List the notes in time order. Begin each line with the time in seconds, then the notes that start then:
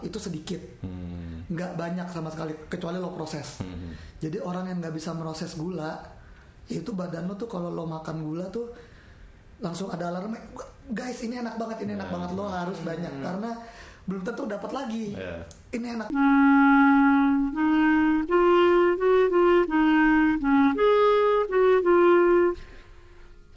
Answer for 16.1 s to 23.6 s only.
16.10 C#4
17.52 D#4
18.28 F4
18.97 F#4
19.29 F4
19.67 D#4
20.38 C#4
20.74 G#4
21.48 F#4
21.82 F4